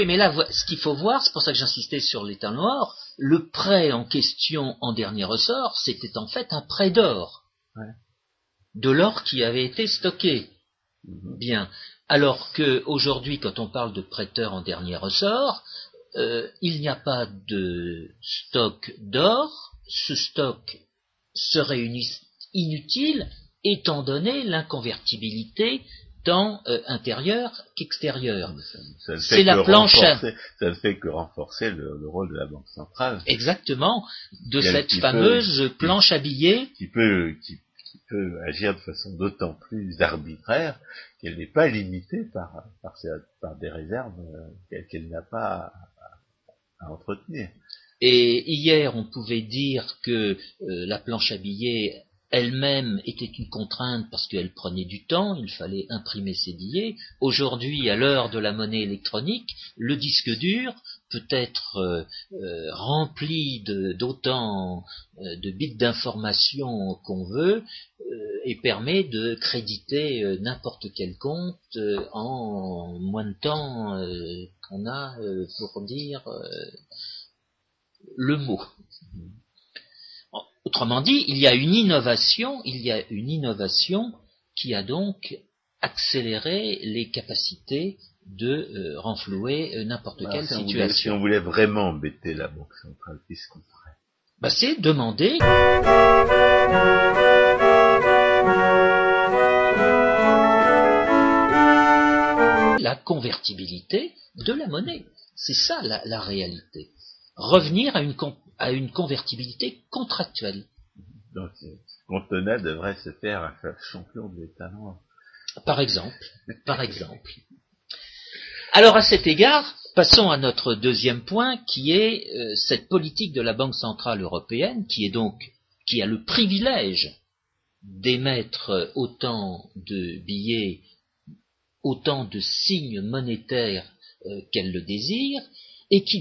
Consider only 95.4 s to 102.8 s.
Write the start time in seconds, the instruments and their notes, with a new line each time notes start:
95.40 double bass B3, saxophone F#4, trumpet B4, clarinet D5
95.82 double bass A#3, saxophone G4, trumpet C#5, clarinet E5
96.26 double bass B3, saxophone F#4, trumpet B4, clarinet D5
96.69 double bass F#3, trumpet A#4, clarinet C#5
97.14 double bass B3, trumpet B4, clarinet D5
97.57 double bass A#3, saxophone G4, trumpet C#5, clarinet E5
98.00 double bass B3, saxophone F#4, trumpet B4, clarinet D5
98.44 double bass F#3, trumpet A#4, clarinet C#5
99.29 double bass B3, trumpet B4, clarinet D#5
99.75 double bass G#3, saxophone B3, clarinet E5
100.16 double bass A3, saxophone C#4
100.41 trumpet A4
100.64 double bass B3, saxophone D4
100.83 trumpet G#4
101.05 double bass C#4, saxophone E4, trumpet A4
101.49 saxophone D4, double bass D4, clarinet F#5
102.36 double bass A#3, trumpet A#4, clarinet G5
102.54 double bass A3
102.61 trumpet C5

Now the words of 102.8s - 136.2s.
la convertibilité de la monnaie. C'est ça la, la réalité. Revenir à une, à une convertibilité contractuelle. Donc, euh, Contenat devrait se faire un champion de l'État noir. Par exemple. Par exemple. Alors à cet égard, passons à notre deuxième point, qui est euh, cette politique de la Banque centrale européenne, qui est donc qui a le privilège d'émettre autant de billets, autant de signes monétaires euh, qu'elle le désire, et qui